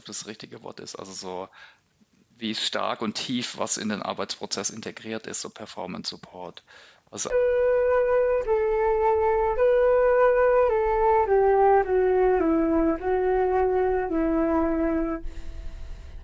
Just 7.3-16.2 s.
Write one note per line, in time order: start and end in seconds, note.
7.30 8.43 B4
8.46 9.57 A4
9.57 10.69 B4
10.69 11.26 A4
11.26 11.83 G4
11.83 12.40 F#4
12.40 12.97 E4
12.99 14.09 F#4
14.09 15.22 E4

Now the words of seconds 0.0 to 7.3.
ob das das richtige Wort ist. Also so wie stark und tief was in den Arbeitsprozess integriert ist, so Performance Support. Also